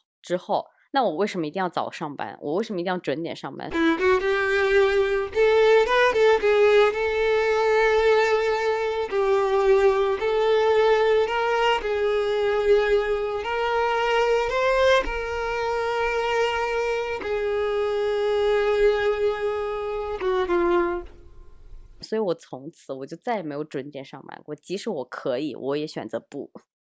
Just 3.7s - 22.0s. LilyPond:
\new Staff \with { instrumentName = "violin" } { \time 4/4 \tempo 4 = 111 e'8 fis'8 g'2 a'4 | b'8 a'8 gis'4 a'2~ | a'2 g'2 | a'2 ais'4 gis'4~ |
gis'2 ais'2 | c''4 ais'2.~ | ais'4 gis'2.~ | gis'2~ gis'8 fis'8 f'4 | }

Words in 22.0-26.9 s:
所以我从此我就再也没有准点上班过。即使我可以，我也选择不。